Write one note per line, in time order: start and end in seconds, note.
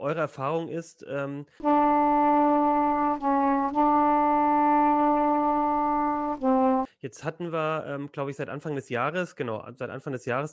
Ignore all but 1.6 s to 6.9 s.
1.60 3.18 D4
3.18 3.71 C#4
3.71 6.36 D4
6.38 6.85 C4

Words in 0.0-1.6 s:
eure Erfahrung ist. Ähm,